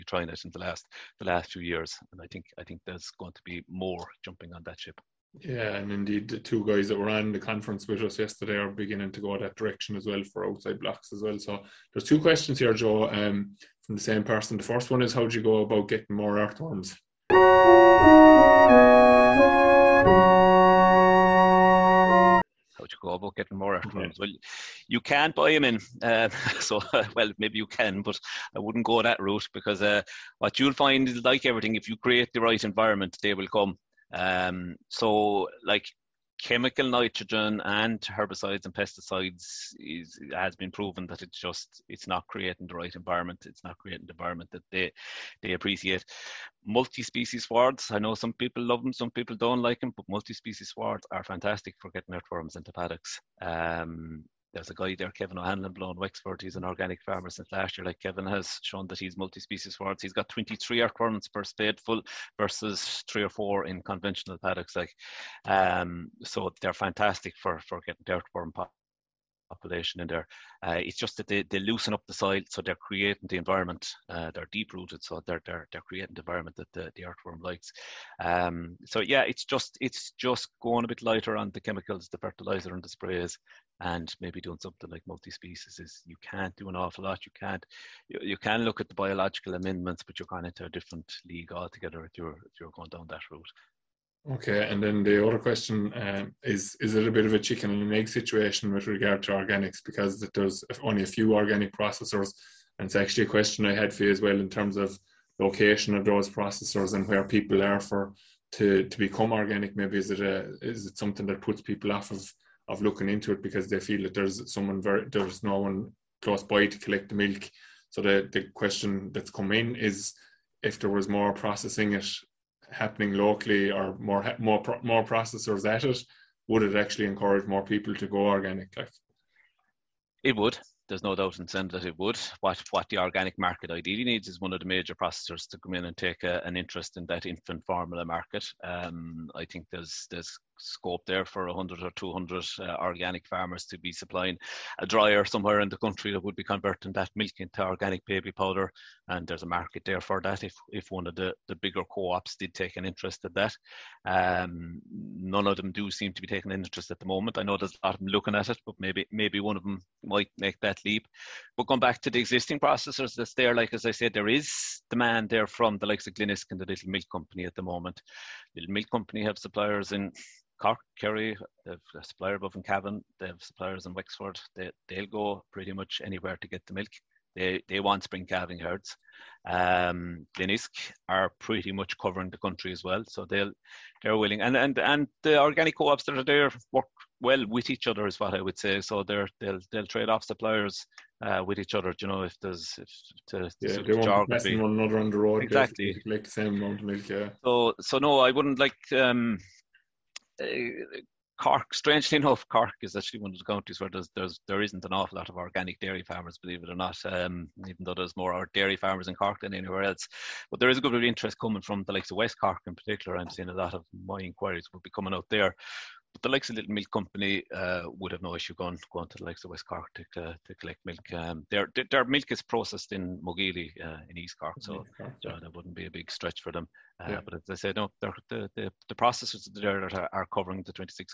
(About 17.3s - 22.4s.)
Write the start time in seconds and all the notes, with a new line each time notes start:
17.30 F#4 C#5 A#5
17.64 F4
18.01 D#4 D#5
18.35 C#4
18.68 B3 G#5
19.35 C#4 F4 C#5
20.04 F#3 F#4 A#5
22.08 F4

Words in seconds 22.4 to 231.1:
How do you go about getting more earthworms. Yeah. Well, you can't buy them in. Uh, so, well, maybe you can, but I wouldn't go that route because uh, what you'll find is like everything, if you create the right environment, they will come. Um, so, like, chemical nitrogen and herbicides and pesticides is has been proven that it's just it's not creating the right environment. It's not creating the environment that they they appreciate. Multi-species swards i know some people love them some people don't like them but multi-species swards are fantastic for getting earthworms into paddocks. Um, there's a guy there, Kevin O'Hanlon, blown Wexford. He's an organic farmer since last year. Like Kevin has shown that he's multi-species swards. He's got 23 earthworms per spadeful versus three or four in conventional paddocks. Like, um, so they're fantastic for for getting earthworm population in there. Uh, it's just that they, they loosen up the soil, so they're creating the environment. Uh, they're deep rooted, so they're they're they're creating the environment that the, the earthworm likes. Um, so yeah, it's just it's just going a bit lighter on the chemicals, the fertilizer and the sprays, and maybe doing something like multi-species. Is you can't do an awful lot. You can't you, you can look at the biological amendments, but you're going into a different league altogether if you're if you're going down that route. Okay, and then the other question um, is: Is it a bit of a chicken and an egg situation with regard to organics? Because there's only a few organic processors, and it's actually a question I had for you as well in terms of location of those processors and where people are for to to become organic. Maybe is it a is it something that puts people off of of looking into it because they feel that there's someone very there's no one close by to collect the milk. So the the question that's come in is if there was more processing it happening locally or more more more processors at it, would it actually encourage more people to go organic? Like it would. There's no doubt in saying that it would. What what the organic market ideally needs is one of the major processors to come in and take a, an interest in that infant formula market. Um, I think there's there's scope there for 100 or 200 uh, organic farmers to be supplying a dryer somewhere in the country that would be converting that milk into organic baby powder. And there's a market there for that if, if one of the, the bigger co ops did take an interest in that. Um, none of them do seem to be taking an interest at the moment. I know there's a lot of them looking at it, but maybe maybe one of them might make that leap. But going back to the existing processors that's there, like as I said, there is demand there from the likes of Glenisk and the Little Milk Company at the moment. Little Milk Company have suppliers in Cork, Kerry, they've a supplier above in Cavan, they have suppliers in Wexford. They, they'll go pretty much anywhere to get the milk. They, they want spring calving herds. Um, Glenisk are pretty much covering the country as well, so they'll they're willing. And and and the organic co-ops that are there work well with each other, is what I would say. So they're they'll they'll trade off suppliers uh, with each other. You know, if there's if to, yeah, they won't one another on the road. Exactly, like the same amount of milk. Yeah. So so no, I wouldn't like. Um, uh, Cork, strangely enough, Cork is actually one of the counties where there's, there's there isn't an awful lot of organic dairy farmers, believe it or not. Um, even though there's more dairy farmers in Cork than anywhere else, but there is a good bit of interest coming from the likes of West Cork in particular. I'm seeing a lot of my inquiries will be coming out there. But the likes of Little Milk Company uh, would have no issue going going to the likes of West Cork to, uh, to collect milk. Um, their their milk is processed in Mogeely uh, in East Cork, so yeah. that wouldn't be a big stretch for them. Uh, yeah. But as I said, no, the, the the processors there are, are covering the 26